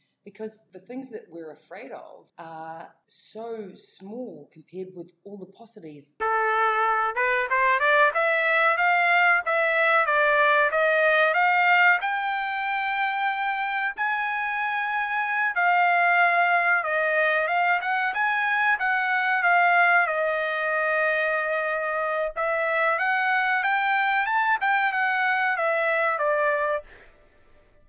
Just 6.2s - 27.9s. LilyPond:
\new Staff \with { instrumentName = "trumpet" } { \time 4/4 \tempo 4 = 93 a'4. b'8 c''8 d''8 e''4 | f''4 e''4 d''4 dis''4 | f''4 g''2. | gis''2~ gis''8 f''4.~ |
f''8 dis''4 f''8 fis''8 gis''4 fis''8~ | fis''8 f''4 dis''2~ dis''8~ | dis''4 e''4 fis''4 g''4 | a''8 g''8 fis''4 e''4 d''4 | }